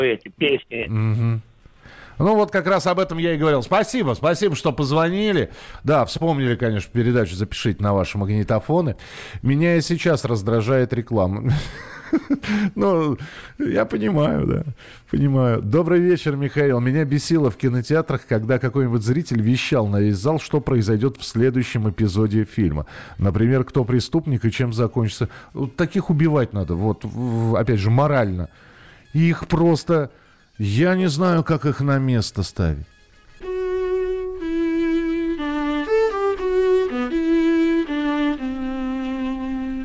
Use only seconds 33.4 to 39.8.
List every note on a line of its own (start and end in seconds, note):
33.43 34.40 F#4
34.40 35.37 E4
35.37 35.87 D4
35.87 36.10 A4
36.10 36.35 G4
36.38 36.88 F#4
36.90 37.11 B3
37.11 37.85 E4
37.87 38.37 D4
38.37 39.85 C4